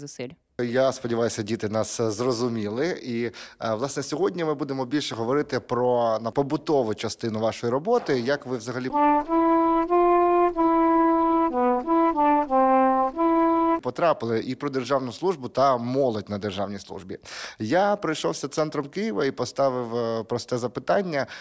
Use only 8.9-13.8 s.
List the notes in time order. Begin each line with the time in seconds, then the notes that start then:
8.90 D4
9.26 E4
9.85 F4
10.52 E4
11.50 B3
11.83 E4
12.13 D4
12.46 C4
13.12 E4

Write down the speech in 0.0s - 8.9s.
зусиль. Я сподіваюся, діти нас зрозуміли. І е, власне сьогодні ми будемо більше говорити про на побутову частину вашої роботи, як ви взагалі